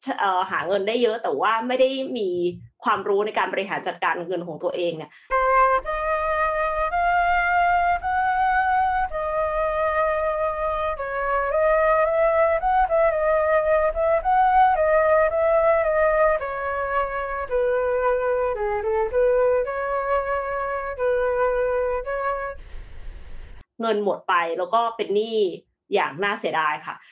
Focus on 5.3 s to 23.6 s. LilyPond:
\new Staff \with { instrumentName = "flute" } { \time 4/4 \tempo 4 = 111 c''4 dis''2 f''4~ | f''4 fis''2 dis''4~ | dis''2~ dis''8 cis''4 dis''8~ | dis''8 e''4 fis''8 e''8 dis''4. |
e''8 fis''4 dis''4 e''4 dis''8~ | dis''8 cis''2 b'4.~ | b'8 gis'8 a'8 b'4 cis''4.~ | cis''4 b'2 cis''4 | }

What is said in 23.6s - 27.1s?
เงินหมดไปแล้วก็เป็นหนี้อย่างน่าเสียดายค่ะ